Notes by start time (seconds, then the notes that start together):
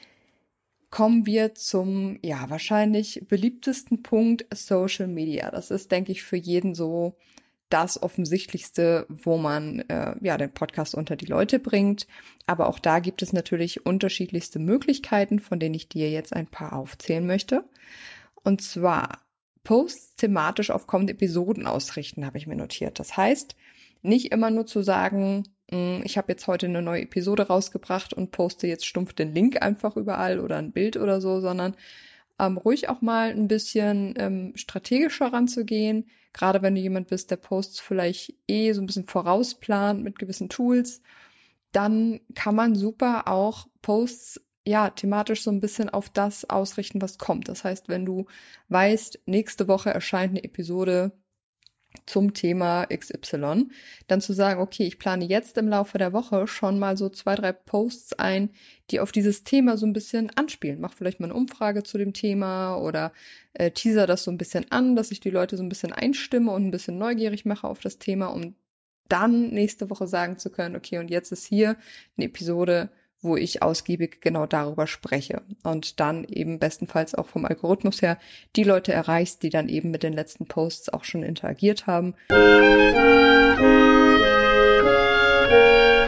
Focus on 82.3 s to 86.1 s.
82.30 G#3 D#4 C5 F5
82.61 G5
82.78 G#5
82.92 A#3 C#4 A#4 G5
83.56 C4 D#4 G#4 D#5
84.17 G#3 G#4 C5
84.82 C#4 C#5 F5
85.49 A#3 A#4 G5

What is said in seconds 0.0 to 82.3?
kommen wir zum, ja, wahrscheinlich beliebtesten Punkt Social Media. Das ist, denke ich, für jeden so das Offensichtlichste, wo man äh, ja den Podcast unter die Leute bringt. Aber auch da gibt es natürlich unterschiedlichste Möglichkeiten, von denen ich dir jetzt ein paar aufzählen möchte. Und zwar Posts thematisch auf kommende Episoden ausrichten, habe ich mir notiert. Das heißt, nicht immer nur zu sagen, Mm, ich habe jetzt heute eine neue Episode rausgebracht und poste jetzt stumpf den Link einfach überall oder ein Bild oder so, sondern ähm, ruhig auch mal ein bisschen ähm, strategischer ranzugehen. Gerade wenn du jemand bist, der Posts vielleicht eh so ein bisschen vorausplant mit gewissen Tools, dann kann man super auch Posts ja, thematisch so ein bisschen auf das ausrichten, was kommt. Das heißt, wenn du weißt, nächste Woche erscheint eine Episode zum Thema XY, dann zu sagen, okay, ich plane jetzt im Laufe der Woche schon mal so zwei, drei Posts ein, die auf dieses Thema so ein bisschen anspielen. Mach vielleicht mal eine Umfrage zu dem Thema oder äh, teaser das so ein bisschen an, dass ich die Leute so ein bisschen einstimme und ein bisschen neugierig mache auf das Thema, um dann nächste Woche sagen zu können, okay, und jetzt ist hier eine Episode wo ich ausgiebig genau darüber spreche und dann eben bestenfalls auch vom Algorithmus her die Leute erreichst, die dann eben mit den letzten Posts auch schon interagiert haben,